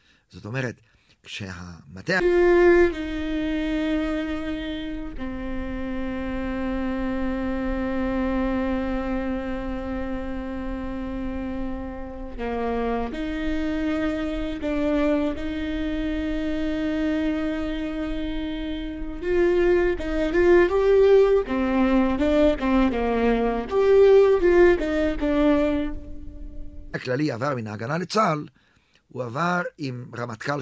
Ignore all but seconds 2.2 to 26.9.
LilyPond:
\new Staff \with { instrumentName = "viola" } { \time 4/4 \tempo 4 = 81 f'4 dis'2. | c'1~ | c'1~ | c'4.~ c'16 ais4 dis'4~ dis'16~ |
dis'8. d'4 dis'2~ dis'16~ | dis'2. f'4 | dis'8 f'8 g'4 c'4 d'8 c'8 | ais4 g'4 f'8 dis'8 d'4 | }